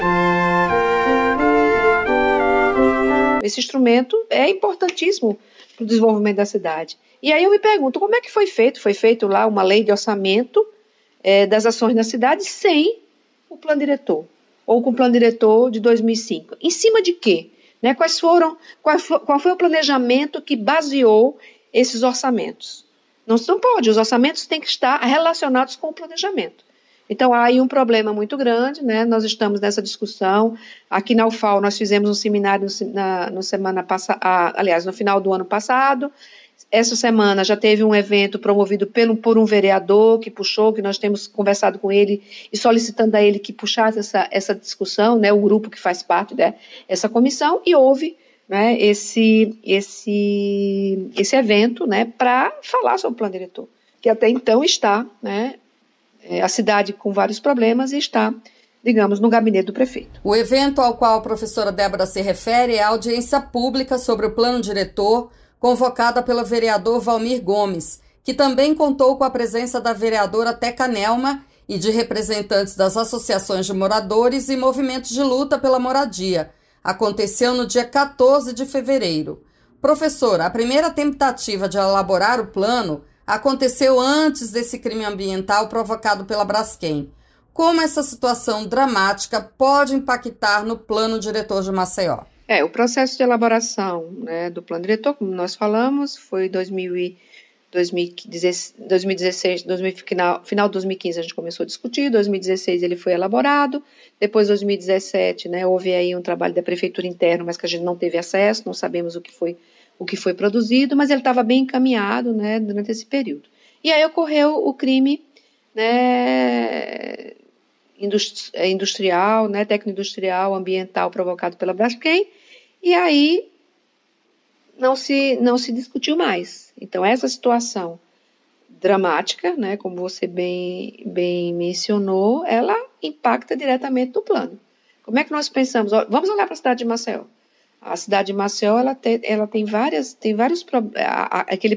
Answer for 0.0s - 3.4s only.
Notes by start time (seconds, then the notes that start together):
0.00 F3 F4 C5 A5
0.68 A#3 A#4 G5
1.05 C4
1.36 D4 A4 F5
1.74 A3
2.05 B3 D4 G4 G5
2.39 F5
2.72 C4 E5
3.08 D4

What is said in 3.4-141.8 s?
Esse instrumento é importantíssimo para o desenvolvimento da cidade. E aí eu me pergunto, como é que foi feito? Foi feito lá uma lei de orçamento é, das ações na cidade sem o plano diretor, ou com o plano diretor de 2005. Em cima de quê? Né, quais foram, qual, qual foi o planejamento que baseou esses orçamentos? Não, não pode, os orçamentos têm que estar relacionados com o planejamento. Então há aí um problema muito grande, né? Nós estamos nessa discussão. Aqui na UFAL nós fizemos um seminário no, na, no semana passada, aliás, no final do ano passado. Essa semana já teve um evento promovido pelo, por um vereador que puxou, que nós temos conversado com ele e solicitando a ele que puxasse essa, essa discussão, né, o grupo que faz parte dessa né, comissão, e houve né, esse, esse, esse evento né, para falar sobre o plano diretor, que até então está, né, é, a cidade com vários problemas e está, digamos, no gabinete do prefeito. O evento ao qual a professora Débora se refere é a audiência pública sobre o plano diretor, convocada pelo vereador Valmir Gomes, que também contou com a presença da vereadora Teca Nelma e de representantes das associações de moradores e movimentos de luta pela moradia Aconteceu no dia 14 de fevereiro. Professora, a primeira tentativa de elaborar o plano aconteceu antes desse crime ambiental provocado pela Braskem. Como essa situação dramática pode impactar no plano diretor de Maceió? É, o processo de elaboração né, do plano diretor, como nós falamos, foi 2000 2016, 2016 final, final de 2015 a gente começou a discutir, 2016 ele foi elaborado, depois 2017, né, houve aí um trabalho da prefeitura interno, mas que a gente não teve acesso, não sabemos o que foi o que foi produzido, mas ele estava bem encaminhado, né, durante esse período. E aí ocorreu o crime, né, industrial, né, técnico-industrial, ambiental provocado pela Braskem, e aí não se, não se discutiu mais. Então, essa situação dramática, né, como você bem, bem mencionou, ela impacta diretamente no plano. Como é que nós pensamos? Vamos olhar para a cidade de Maceió. A cidade de Maceió ela tem, ela tem várias tem vários aquele